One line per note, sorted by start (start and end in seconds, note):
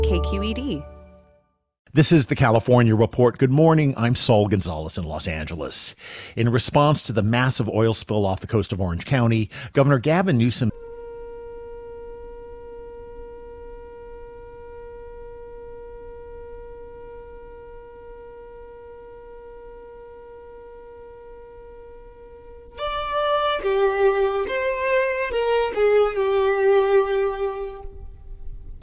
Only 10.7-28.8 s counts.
10.70 22.78 A#4
22.78 23.62 D5
23.62 24.45 G4
24.47 25.31 C5
25.31 25.72 A#4
25.75 26.15 G#4
26.15 27.82 G4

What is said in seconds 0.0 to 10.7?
KQED. This is the California Report. Good morning. I'm Saul Gonzalez in Los Angeles. In response to the massive oil spill off the coast of Orange County, Governor Gavin Newsom